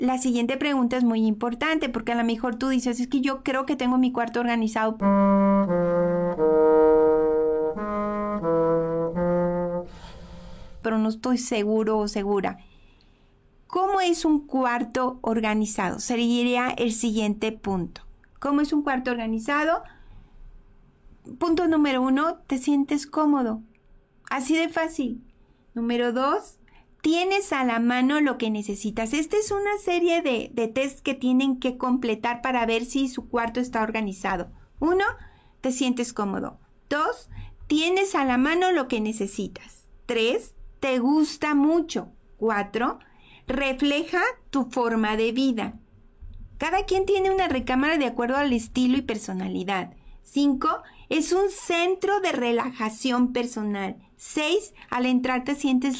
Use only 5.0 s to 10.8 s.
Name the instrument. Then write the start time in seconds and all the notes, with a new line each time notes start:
bassoon
5.00 G3
5.66 F3
6.36 D#3
7.75 G#3
8.40 E3
9.14 F3